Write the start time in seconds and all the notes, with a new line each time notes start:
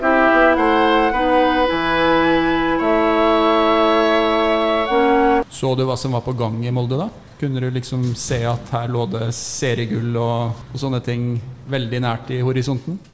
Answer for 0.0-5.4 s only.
0.00 C4 E4 G4 E5
0.31 B3
0.55 A3 C5 F#5
1.11 B3 D#4 B4
1.66 E3 E4 G#5
2.78 A3 C#5 E5
4.85 A#3 C#4 F#5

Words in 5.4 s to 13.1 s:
Så du hva som var på gang i Molde da? Kunne du liksom se at her lå det seriegull og, og sånne ting veldig nært i horisonten?